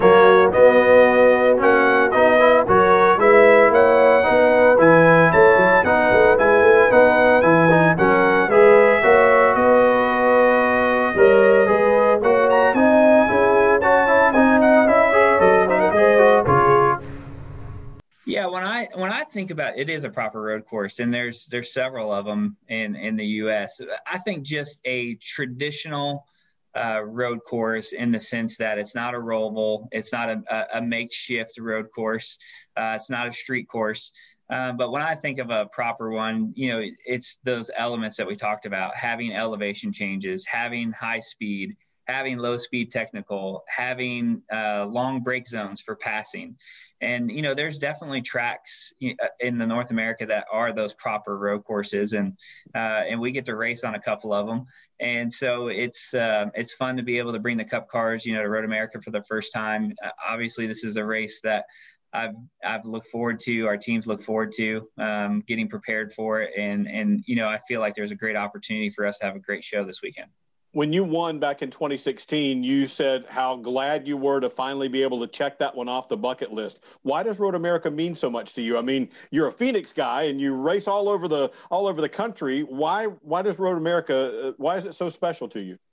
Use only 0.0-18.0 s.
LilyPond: <<
  \new Staff \with { instrumentName = "trumpet" } { \time 4/4 \tempo 4 = 113 cis''4 dis''2 fis''4 | dis''4 cis''4 e''4 fis''4~ | fis''4 gis''4 a''4 fis''4 | gis''4 fis''4 gis''4 fis''4 |
e''2 dis''2~ | dis''2. fis''8 ais''8 | gis''2 a''4 gis''8 fis''8 | e''4 dis''8 e''16 fis''16 dis''4 cis''4 | }
  \new Staff \with { instrumentName = "horn" } { \time 4/4 fis'1~ | fis'8 b'8 ais'4 b'4 cis''4 | b'2 cis''4 b'4~ | b'2. ais'4 |
b'4 cis''4 b'2~ | b'4 cis''4 b'4 cis''4 | dis''4 gis'4 cis''4 dis''4~ | dis''8 cis''4 c''16 ais'16 c''4 gis'4 | }
  \new Staff \with { instrumentName = "trombone" } { \time 4/4 ais4 b2 cis'4 | dis'8 e'8 fis'4 e'2 | dis'4 e'2 dis'4 | e'4 dis'4 e'8 dis'8 cis'4 |
gis'4 fis'2.~ | fis'4 ais'4 gis'4 fis'4 | dis'4 e'4 fis'8 e'8 dis'4 | e'8 gis'8 a'8 dis'8 gis'8 fis'8 f'4 | }
  \new Staff \with { instrumentName = "tuba" } { \time 4/4 fis4 b2 ais4 | b4 fis4 gis4 ais4 | b4 e4 a8 fis8 b8 a8 | gis8 a8 b4 e4 fis4 |
gis4 ais4 b2~ | b4 g4 gis4 ais4 | c'4 cis'2 c'4 | cis'4 fis4 gis4 cis4 | }
>>